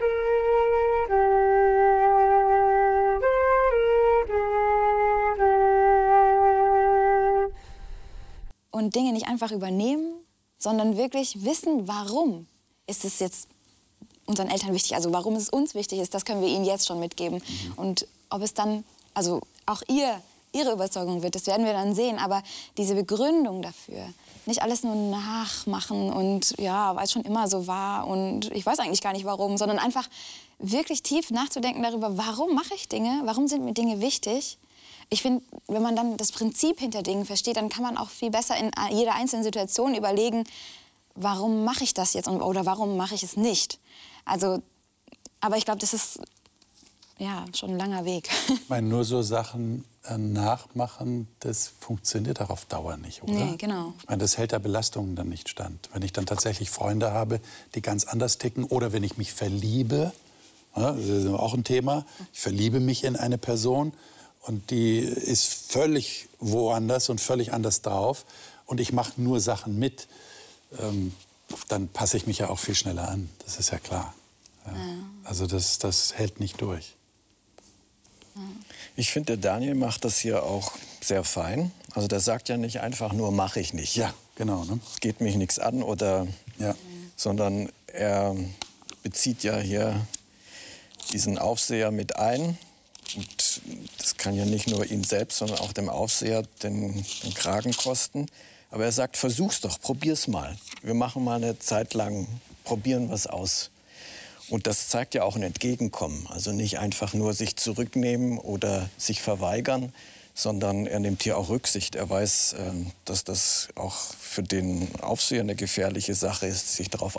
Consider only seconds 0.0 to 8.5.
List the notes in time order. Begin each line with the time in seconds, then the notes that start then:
0.00 A#4
1.08 G4
3.21 C5
3.70 A#4
4.28 G#4
5.37 G4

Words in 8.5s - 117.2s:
und Dinge nicht einfach übernehmen, sondern wirklich wissen, warum ist es jetzt unseren Eltern wichtig, also warum es uns wichtig ist, das können wir ihnen jetzt schon mitgeben. Mhm. Und ob es dann, also auch ihr, ihre Überzeugung wird, das werden wir dann sehen, aber diese Begründung dafür, nicht alles nur nachmachen und ja, weil es schon immer so war und ich weiß eigentlich gar nicht warum, sondern einfach wirklich tief nachzudenken darüber, warum mache ich Dinge, warum sind mir Dinge wichtig ich finde, wenn man dann das Prinzip hinter Dingen versteht, dann kann man auch viel besser in jeder einzelnen Situation überlegen, warum mache ich das jetzt oder warum mache ich es nicht. Also, aber ich glaube, das ist ja schon ein langer Weg. Ich meine, nur so Sachen äh, nachmachen, das funktioniert auch auf Dauer nicht, oder? Nee, genau. Ich meine, das hält der Belastungen dann nicht stand. Wenn ich dann tatsächlich Freunde habe, die ganz anders ticken oder wenn ich mich verliebe, das ist auch ein Thema, ich verliebe mich in eine Person und die ist völlig woanders und völlig anders drauf und ich mache nur Sachen mit, ähm, dann passe ich mich ja auch viel schneller an. Das ist ja klar. Ja. Ja. Also das, das hält nicht durch. Ich finde, der Daniel macht das hier auch sehr fein. Also der sagt ja nicht einfach nur, mache ich nicht. Ja, genau. Ne? Es geht mich nichts an oder, ja. sondern er bezieht ja hier diesen Aufseher mit ein und das kann ja nicht nur ihn selbst, sondern auch dem Aufseher den, den Kragen kosten. Aber er sagt, versuch's doch, probier's mal. Wir machen mal eine Zeit lang, probieren was aus. Und das zeigt ja auch ein Entgegenkommen. Also nicht einfach nur sich zurücknehmen oder sich verweigern, sondern er nimmt hier auch Rücksicht. Er weiß, ähm, dass das auch für den Aufseher eine gefährliche Sache ist, sich darauf